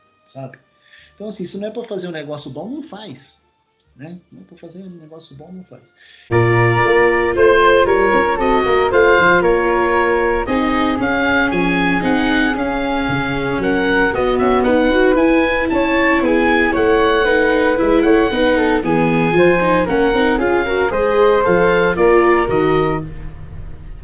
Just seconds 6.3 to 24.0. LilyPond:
<<
  \new Staff \with { instrumentName = "oboe" } { \time 4/4 \tempo 4 = 115 d''2 c''4 cis''4 | dis''4 f''4 cis''2 | dis''4 f''4 gis''4 fis''4 | f''2 fis''4 dis''8 e''8 |
fis''4 gis''4 a''4 gis''4 | fis''2 e''8 fis''4. | gis''2 fis''4 f''4 | dis''4 f''4 d''4 dis''4 | }
  \new Staff \with { instrumentName = "flute" } { \time 4/4 ais'2 c''4 ais'4 | a'8 ais'8 c''4 ais'2 | gis'1~ | gis'2 ais'4 fis'4 |
b'2 cis''4 gis'4 | cis''4 b'4. cis''8 b'8 a'8 | gis'4 c''4 ais'4 gis'8 ais'8 | c''2 ais'2 | }
  \new Staff \with { instrumentName = "viola" } { \time 4/4 f'1 | fis'4 f'2. | dis'4 cis'2 dis'4 | cis'2. b4~ |
b8 fis'8 e'2.~ | e'4 dis'4 e'4 dis'4 | b4 f'8 dis'8 cis'8 dis'8 f'8 fis'8 | gis'4 a'4 f'4 fis'4 | }
  \new Staff \with { instrumentName = "tuba" } { \time 4/4 ais,4 ais4 a4 g8 cis'8 | c'8 ais8 a8 f8 ais2 | c'4 cis'4 f4 c'4 | cis'4 cis4 fis4 b8 cis'8 |
dis'4 e'4 cis'4 b4 | a2 gis8 a8 b4 | e4 f4 ais8 c'8 cis'4 | gis4 f4 ais4 dis4 | }
>>